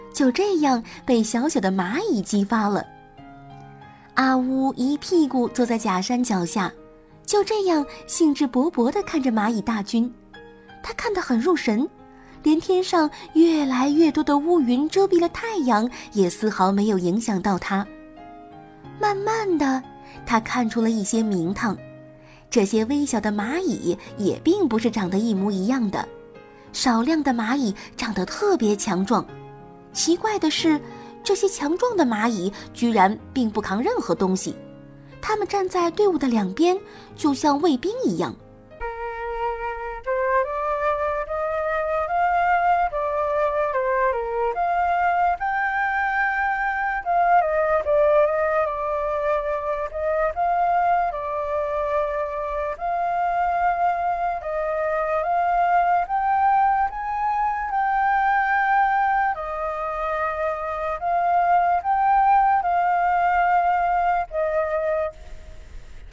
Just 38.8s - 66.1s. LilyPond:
\new Staff \with { instrumentName = "flute" } { \time 4/4 \tempo 4 = 73 ais'4. c''8 d''4 dis''4 | f''4 d''4 c''8 ais'8 f''4 | g''2 f''8 dis''8 d''8 dis''8 | d''4. dis''8 f''4 d''4~ |
d''4 f''2 dis''4 | f''4 g''4 gis''4 g''4~ | g''4 dis''2 f''4 | g''4 f''2 dis''4 | }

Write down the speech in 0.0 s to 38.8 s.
就这样被小小的蚂蚁激发了。阿乌一屁股坐在假山脚下，就这样兴致勃勃地看着蚂蚁大军。他看得很入神，连天上越来越多的乌云遮蔽了太阳，也丝毫没有影响到他。慢慢的，他看出了一些名堂。这些微小的蚂蚁也并不是长得一模一样的，少量的蚂蚁长得特别强壮。奇怪的是。这些强壮的蚂蚁居然并不扛任何东西，它们站在队伍的两边，就像卫兵一样。